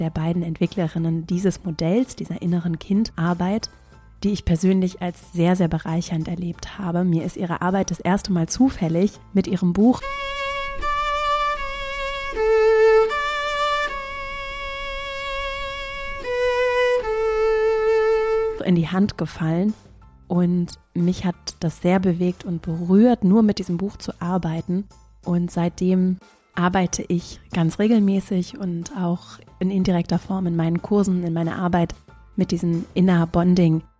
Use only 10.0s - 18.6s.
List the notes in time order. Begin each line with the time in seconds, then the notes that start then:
10.01 C#5
10.81 D5
11.56 C#5
12.35 A4
13.09 D5
13.89 C#5
16.23 B4
17.02 A4